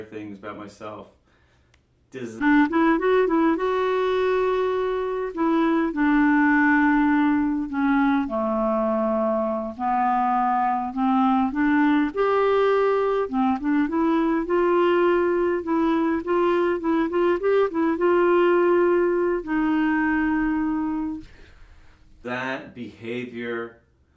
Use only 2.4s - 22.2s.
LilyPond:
\new Staff \with { instrumentName = "clarinet" } { \time 4/4 \tempo 4 = 102 d'8 e'8 fis'8 e'8 fis'2~ | fis'4 e'4 d'2~ | d'4 cis'4 a2~ | a8 b2 c'4 d'8~ |
d'8 g'2 c'8 d'8 e'8~ | e'8 f'2 e'4 f'8~ | f'8 e'8 f'8 g'8 e'8 f'4.~ | f'4 dis'2. | }